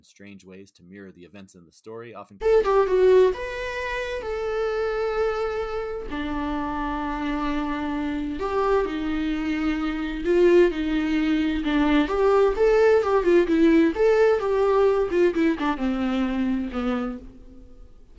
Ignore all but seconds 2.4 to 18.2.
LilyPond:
\new Staff \with { instrumentName = "viola" } { \time 4/4 \tempo 4 = 130 a'8 g'8 fis'4 b'2 | a'1 | d'1~ | d'4 g'4 dis'2~ |
dis'4 f'4 dis'2 | d'4 g'4 a'4 g'8 f'8 | e'4 a'4 g'4. f'8 | e'8 d'8 c'2 b4 | }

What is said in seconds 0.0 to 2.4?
strange ways to mirror the events in the story, often